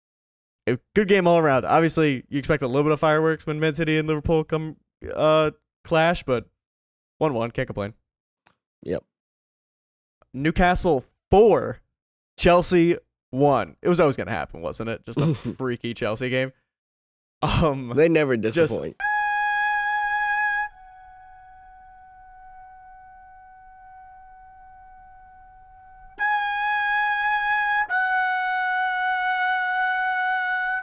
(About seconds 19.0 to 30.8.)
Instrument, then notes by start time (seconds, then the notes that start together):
trumpet
19.00 G#5
20.69 F#5
26.18 G#5
27.88 F#5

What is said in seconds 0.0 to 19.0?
a good game all around. Obviously, you expect a little bit of fireworks when Man City and Liverpool come uh clash, but one one can't complain. Yep. Newcastle four, Chelsea one. It was always gonna happen, wasn't it? Just a freaky Chelsea game. Um, they never disappoint.